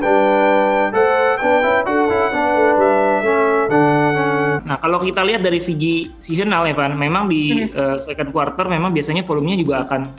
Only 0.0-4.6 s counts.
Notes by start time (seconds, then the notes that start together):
0.00 G3 D4 B4 G5
0.92 A3 A4 C5 F#5
1.37 B3 D4 B4 G5
1.62 C#4 E4
1.85 D4 F#4 A4 F#5
2.09 C#4 E4
2.32 B3 D4 B4
2.55 A3
2.77 G3 E5
3.21 A3 C#4 A4
3.68 D3 D4 F#5
4.13 C#4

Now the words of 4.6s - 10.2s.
Nah, kalau kita lihat dari segi seasonal ya Pan, memang di hmm. uh, second quarter memang biasanya volumenya juga akan